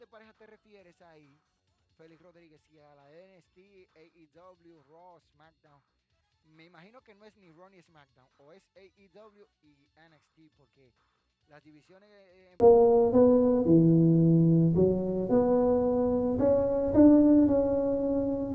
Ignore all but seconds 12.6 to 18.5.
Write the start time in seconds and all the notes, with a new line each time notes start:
12.60 A#3
13.12 B3
13.65 E3
14.75 F#3
15.29 B3
16.39 C#4
16.94 D4
17.47 C#4